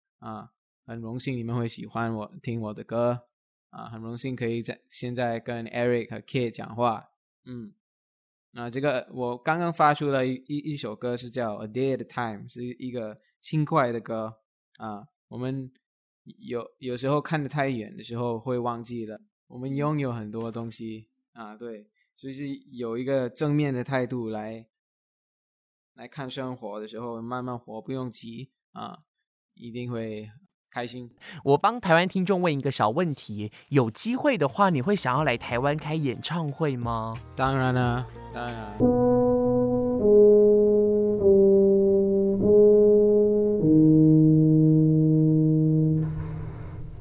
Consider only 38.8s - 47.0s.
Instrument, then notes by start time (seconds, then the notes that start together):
tuba
38.80 B3
39.99 G#3
41.19 G3
42.42 G#3
43.59 D#3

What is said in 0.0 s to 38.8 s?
啊，很荣幸你们会喜欢我听我的歌 啊，很荣幸可以在现在跟 Eric 和 Kid 讲话，嗯。那这个我刚刚发出了一一一首歌，是叫《A Day at a Time》，是一个轻快的歌 啊。我们有有时候看得太远的时候会忘记了，我们拥有很多东西啊。对，就是有一个正面的态度来来看生活的时候，慢慢活，不用急啊，一定会。开心，我帮台湾听众问一个小问题：有机会的话，你会想要来台湾开演唱会吗？当然了，当然。